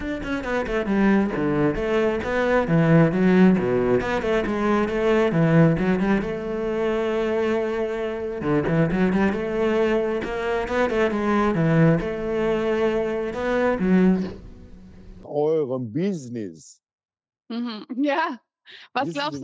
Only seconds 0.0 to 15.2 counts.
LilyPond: \new Staff \with { instrumentName = "cello" } { \time 4/4 \tempo 4 = 135 d'8 cis'8 b8 a8 g4 d4 | a4 b4 e4 fis4 | b,4 b8 a8 gis4 a4 | e4 fis8 g8 a2~ |
a2. d8 e8 | fis8 g8 a2 ais4 | b8 a8 gis4 e4 a4~ | a2 b4 fis4 | }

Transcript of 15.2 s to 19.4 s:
eurem Business. Mhm. Ja, was Wissen glaubst